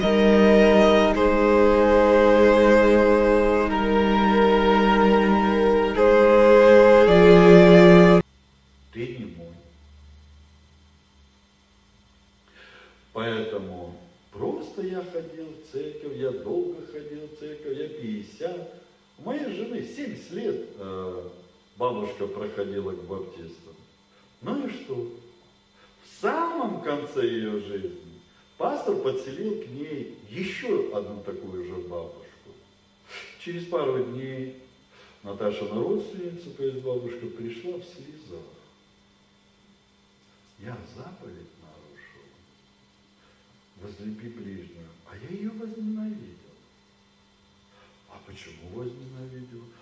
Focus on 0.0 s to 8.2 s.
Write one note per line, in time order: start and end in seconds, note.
0.00 1.15 G3
0.00 7.09 D#4
0.00 1.15 A#4
0.00 1.13 D#5
1.15 3.69 G#3
1.15 3.69 G#4
1.15 3.70 C5
3.69 5.96 G3
3.69 5.95 A#4
3.69 5.96 A#4
5.95 7.07 G#3
5.95 8.21 G#4
5.95 7.07 C5
7.07 8.20 F3
7.07 8.21 F4
7.07 8.20 D5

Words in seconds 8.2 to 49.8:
Ты не мой. Поэтому просто я ходил в церковь, я долго ходил в церковь, я 50. У моей жены 70 лет э, бабушка проходила к баптистам. Ну и что? Самом конце ее жизни пастор подселил к ней еще одну такую же бабушку. Через пару дней Наташа на родственницу, то есть бабушка, пришла в слезах. Я заповедь нарушил. Возлюби ближнего. А я ее возненавидел. А почему возненавидел?